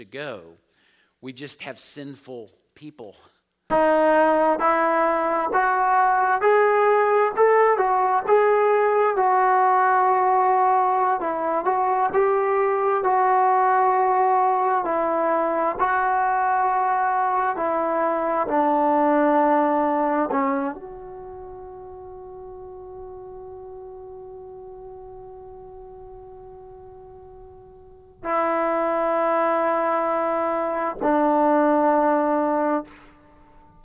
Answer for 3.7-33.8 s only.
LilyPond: \new Staff \with { instrumentName = "trombone" } { \time 4/4 \tempo 4 = 66 dis'4 e'4 fis'4 gis'4 | a'8 fis'8 gis'4 fis'2~ | fis'16 e'8 fis'8 g'4 fis'4.~ fis'16~ | fis'16 e'4 fis'2 e'8.~ |
e'16 d'2 cis'8 fis'4~ fis'16~ | fis'1~ | fis'2. e'4~ | e'2 d'2 | }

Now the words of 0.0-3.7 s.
go. We just have sinful people